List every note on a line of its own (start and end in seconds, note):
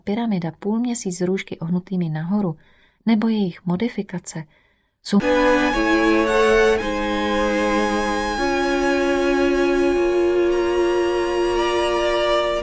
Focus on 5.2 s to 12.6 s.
5.20 5.73 B3
5.20 5.73 D4
5.20 5.72 B4
5.20 6.26 G#5
5.72 6.80 A3
5.72 6.26 E4
5.72 6.78 C#5
6.26 6.79 A4
6.26 6.77 F#5
6.77 8.37 G#3
6.77 8.37 D#4
6.77 8.38 C5
6.77 10.49 G#5
8.37 9.96 C#4
8.37 12.62 F4
8.37 11.56 C#5
9.96 12.61 A#3
10.51 12.62 A#5
11.56 12.62 D5